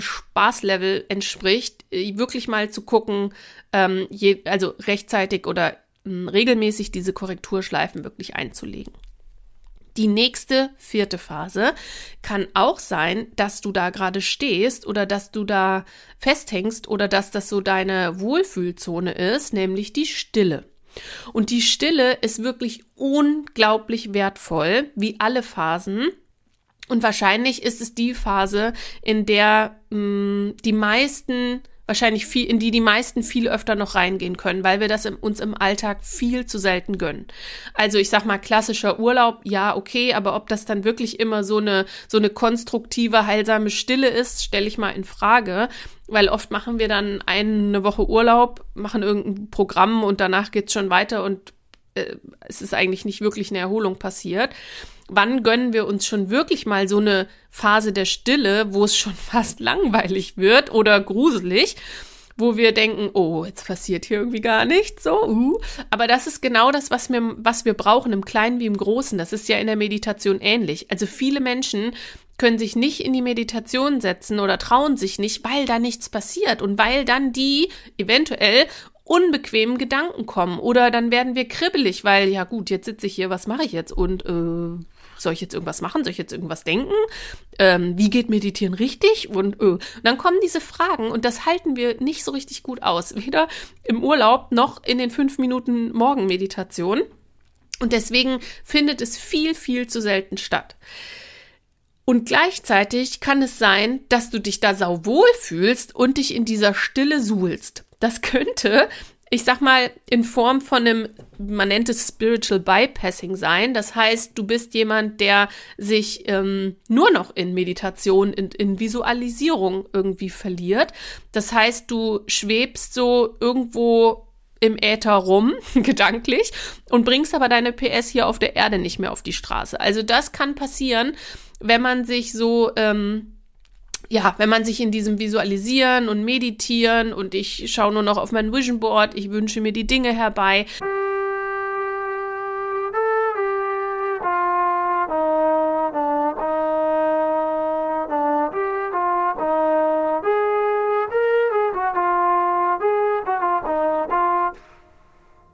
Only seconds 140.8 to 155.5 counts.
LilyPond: \new Staff \with { instrumentName = "trombone" } { \time 4/4 \tempo 4 = 140 g'1~ | g'4 a'4 g'2 | f'2 dis'2 | d'4 dis'2.~ |
dis'4 d'4 g'4 f'4 | dis'2 gis'2 | ais'4 gis'8 fis'8 f'2 | gis'4 fis'8 f'8 dis'4 f'4 | }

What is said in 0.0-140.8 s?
Spaßlevel entspricht, äh, wirklich mal zu gucken, ähm, je, also rechtzeitig oder mh, hm, regelmäßig diese Korrekturschleifen wirklich einzulegen. Die nächste vierte Phase kann auch sein, dass du da gerade stehst oder dass du da festhängst oder dass das so deine Wohlfühlzone ist, nämlich die Stille. Und die Stille ist wirklich unglaublich wertvoll, wie alle Phasen. Und wahrscheinlich ist es die Phase, in der mh, mm, die meisten wahrscheinlich viel, in die die meisten viel öfter noch reingehen können, weil wir das im, uns im Alltag viel zu selten gönnen. Also ich sag mal klassischer Urlaub, ja okay, aber ob das dann wirklich immer so eine so eine konstruktive heilsame Stille ist, stelle ich mal in Frage, weil oft machen wir dann eine Woche Urlaub, machen irgendein Programm und danach geht's schon weiter und äh, es ist eigentlich nicht wirklich eine Erholung passiert wann gönnen wir uns schon wirklich mal so eine Phase der Stille, wo es schon fast langweilig wird oder gruselig, wo wir denken, oh, jetzt passiert hier irgendwie gar nichts, so, uh. Aber das ist genau das, was wir, was wir brauchen, im Kleinen wie im Großen. Das ist ja in der Meditation ähnlich. Also viele Menschen können sich nicht in die Meditation setzen oder trauen sich nicht, weil da nichts passiert und weil dann die eventuell unbequemen Gedanken kommen oder dann werden wir kribbelig, weil ja gut, jetzt sitze ich hier, was mache ich jetzt und äh, soll ich jetzt irgendwas machen? Soll ich jetzt irgendwas denken? Ähm, wie geht Meditieren richtig? Und, äh, dann kommen diese Fragen und das halten wir nicht so richtig gut aus. Weder im Urlaub noch in den fünf Minuten Morgenmeditation. Und deswegen findet es viel, viel zu selten statt. Und gleichzeitig kann es sein, dass du dich da sauwohl fühlst und dich in dieser Stille suhlst. Das könnte ich sag mal, in Form von einem, man nennt es Spiritual Bypassing sein. Das heißt, du bist jemand, der sich ähm, nur noch in Meditation, in, in Visualisierung irgendwie verliert. Das heißt, du schwebst so irgendwo im Äther rum, gedanklich, und bringst aber deine PS hier auf der Erde nicht mehr auf die Straße. Also das kann passieren, wenn man sich so ähm, ja, wenn man sich in diesem Visualisieren und Meditieren und ich schaue nur noch auf mein Vision Board, ich wünsche mir die Dinge herbei,